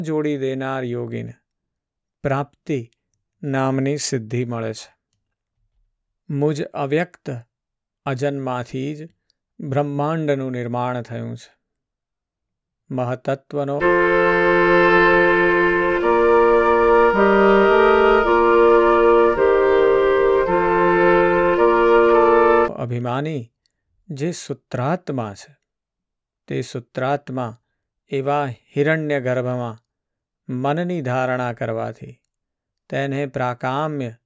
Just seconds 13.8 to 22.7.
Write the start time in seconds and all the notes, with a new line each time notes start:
13.80 F3 F4 A4 C5
16.01 A#3 A#4 D5
17.12 G3 G4 D#5
17.68 A3
18.23 A#3 F4 D5
19.35 D#3 G4 C5
20.46 F3 F4 A4
21.57 A#3 A#4 D5
22.12 A4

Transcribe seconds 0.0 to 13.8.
જોડી દેનાર યોગીને પ્રાપ્તિ નામની સિદ્ધિ મળે છે. મુજ અવ્યક્ત અજન્માથી જ બ્રહ્માંડનું નિર્માણ થયું છે. મહતત્વનો